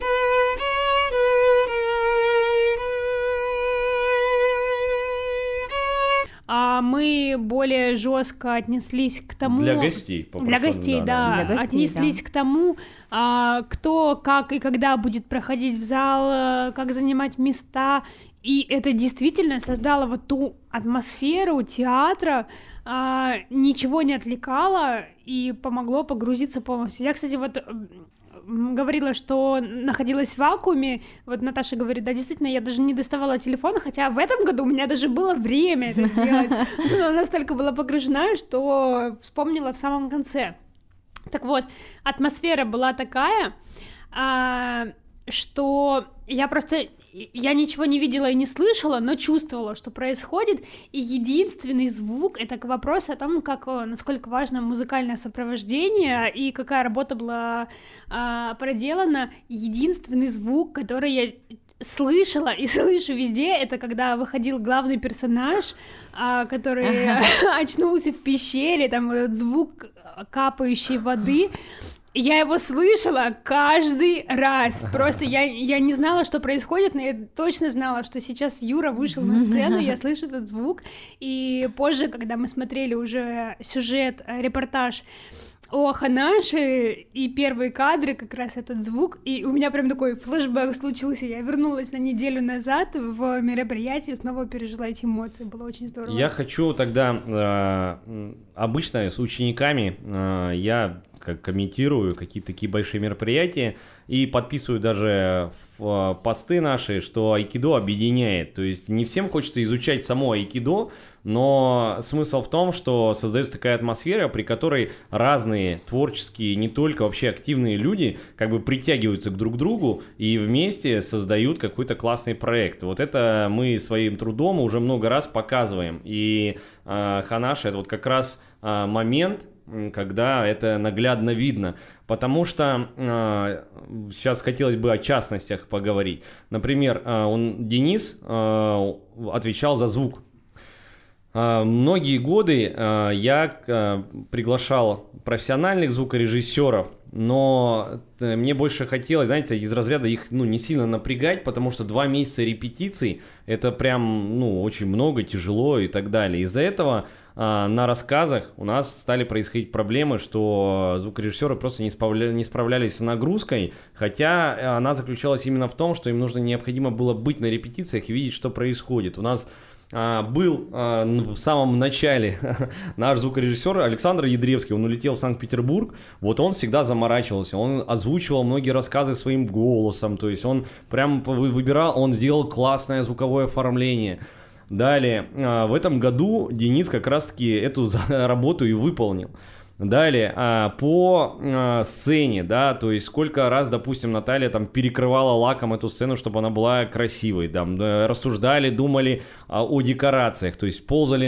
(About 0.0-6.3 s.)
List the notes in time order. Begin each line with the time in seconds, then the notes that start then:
0.01 B4
0.58 C#5
1.11 B4
1.66 A#4
2.76 B4
5.70 C#5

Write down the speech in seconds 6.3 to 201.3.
а мы более жестко отнеслись к тому для гостей для гостей, да, да, Для гостей, отнеслись да. к тому, а, кто, как и когда будет проходить в зал, как занимать места, и это действительно создало вот ту атмосферу театра, а, ничего не отвлекало и помогло погрузиться полностью. Я, кстати, вот говорила, что находилась в вакууме. Вот Наташа говорит, да, действительно, я даже не доставала телефон, хотя в этом году у меня даже было время это сделать. Но настолько была погружена, что вспомнила в самом конце. Так вот, атмосфера была такая, а, что я просто я ничего не видела и не слышала, но чувствовала, что происходит, и единственный звук— это к вопросу о том, как, насколько важно музыкальное сопровождение и какая работа была а, проделана. Единственный звук, который я слышала и слышу везде, это когда выходил главный персонаж, а, который очнулся в пещере, там вот звук капающей воды, я его слышала каждый раз. Просто я, я не знала, что происходит, но я точно знала, что сейчас Юра вышел на сцену, я слышу этот звук. И позже, когда мы смотрели уже сюжет, э, репортаж о Ханаше, и первые кадры, как раз этот звук, и у меня прям такой флешбэк случился, я вернулась на неделю назад в мероприятие, снова пережила эти эмоции, было очень здорово. Я хочу тогда, э, обычно с учениками э, я комментирую какие-то такие большие мероприятия и подписываю даже в э, посты наши, что айкидо объединяет. То есть не всем хочется изучать само айкидо, но смысл в том, что создается такая атмосфера, при которой разные творческие, не только вообще активные люди как бы притягиваются к друг другу и вместе создают какой-то классный проект. Вот это мы своим трудом уже много раз показываем. И э, Ханаш это вот как раз э, момент, когда это наглядно видно. Потому что э, сейчас хотелось бы о частностях поговорить. Например, э, он, Денис э, отвечал за звук а, многие годы а, я а, приглашал профессиональных звукорежиссеров, но э, мне больше хотелось, знаете, из разряда их ну, не сильно напрягать, потому что два месяца репетиций это прям ну, очень много, тяжело и так далее. Из-за этого на рассказах у нас стали происходить проблемы, что звукорежиссеры просто не, справля... не справлялись с нагрузкой, хотя она заключалась именно в том, что им нужно необходимо было быть на репетициях и видеть, что происходит. У нас а, был а, в самом начале наш звукорежиссер Александр Ядревский, он улетел в Санкт-Петербург, вот он всегда заморачивался, он озвучивал многие рассказы своим голосом, то есть он прям выбирал, он сделал классное звуковое оформление. Далее, а, в этом году Денис как раз-таки эту работу и выполнил. Далее, а, по а, сцене, да, то есть сколько раз, допустим, Наталья там перекрывала лаком эту сцену, чтобы она была красивой, там, рассуждали, думали а, о декорациях, то есть ползали